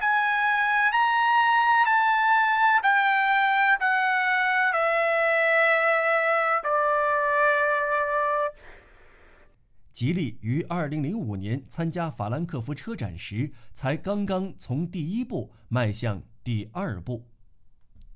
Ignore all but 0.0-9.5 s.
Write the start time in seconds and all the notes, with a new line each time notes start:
0.00 G#5
0.92 A#5
1.85 A5
2.83 G5
3.80 F#5
4.73 E5
6.63 D5